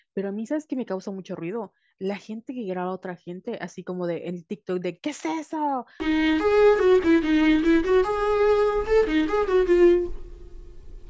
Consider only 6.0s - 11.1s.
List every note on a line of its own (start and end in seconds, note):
6.00 6.39 D#4
6.39 6.79 G#4
6.79 6.99 F#4
7.04 7.22 E4
7.22 7.63 D#4
7.63 7.83 E4
7.84 8.04 F#4
8.04 8.85 G#4
8.86 9.07 A4
9.07 9.27 D#4
9.28 9.48 G#4
9.48 9.66 F#4
9.66 10.07 F4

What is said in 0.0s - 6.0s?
pero a mí, ¿sabes que me causa mucho ruido? La gente que graba a otra gente, así como de en TikTok, de ¿qué es eso?